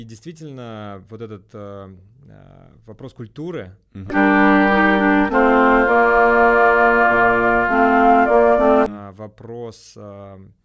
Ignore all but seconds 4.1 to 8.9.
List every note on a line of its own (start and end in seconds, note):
4.10 5.29 G3
4.10 4.69 D4
4.10 5.31 G4
4.10 5.32 A#4
4.71 4.97 D#4
4.97 5.27 D4
5.29 5.86 A3
5.29 5.86 C4
5.29 8.86 F4
5.29 5.88 C5
5.86 7.05 A#3
5.86 7.64 A#3
5.86 7.66 D5
7.08 7.67 A#2
7.67 8.27 A3
7.67 8.28 C4
7.67 8.25 F5
8.25 8.57 A#3
8.25 8.85 D5
8.57 8.86 A3
8.57 8.86 C4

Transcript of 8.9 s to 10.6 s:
э, вопрос э,